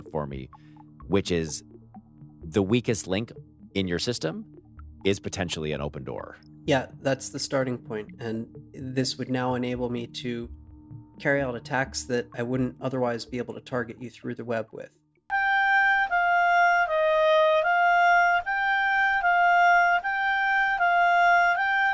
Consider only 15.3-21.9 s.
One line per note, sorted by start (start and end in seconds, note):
15.30 16.08 G5
16.09 16.87 F5
16.87 17.63 D#5
17.63 18.41 F5
18.45 19.22 G5
19.22 20.00 F5
20.02 20.78 G5
20.78 21.56 F5
21.56 21.93 G5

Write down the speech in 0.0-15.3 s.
it for me, which is the weakest link in your system is potentially an open door. Yeah, that's the starting point, and this would now enable me to carry out attacks that I wouldn't otherwise be able to target you through the web with.